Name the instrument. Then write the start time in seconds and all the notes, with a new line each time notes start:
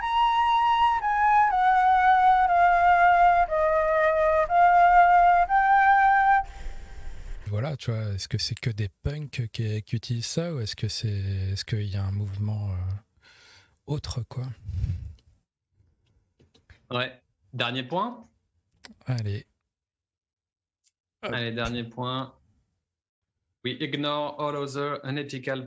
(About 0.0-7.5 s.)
flute
0.00 A#5
1.00 G#5
1.50 F#5
2.47 F5
3.47 D#5
4.48 F5
5.47 G5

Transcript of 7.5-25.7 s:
voilà, tu vois, est-ce que c'est que des punks qui, qui, utilisent ça, ou est-ce que c'est est-ce qu'il y a un mouvement autre, quoi? Ouais. Dernier point Allez. Allez, dernier point. We ignore all other unethical